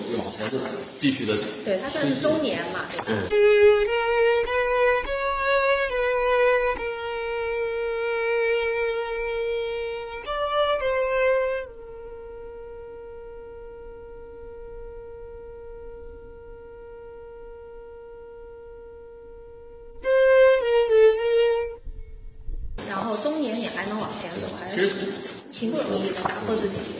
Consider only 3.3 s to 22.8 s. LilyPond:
\new Staff \with { instrumentName = "violin" } { \time 4/4 \tempo 4 = 104 gis'4 ais'4 b'4 cis''4~ | cis''8 b'4. ais'2~ | ais'1 | d''4 c''4. ais'4.~ |
ais'1~ | ais'1~ | ais'1~ | ais'4 c''4 ais'8 a'8 ais'4 | }